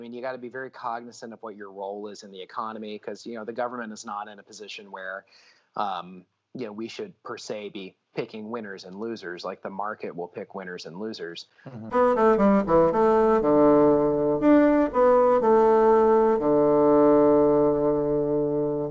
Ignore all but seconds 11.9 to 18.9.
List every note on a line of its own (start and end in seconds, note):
11.91 12.15 B3
12.15 12.37 A3
12.37 12.62 G3
12.66 12.91 E3
12.92 13.41 A3
13.41 14.40 D3
14.40 14.90 D4
14.92 15.40 B3
15.40 16.39 A3
16.39 18.89 D3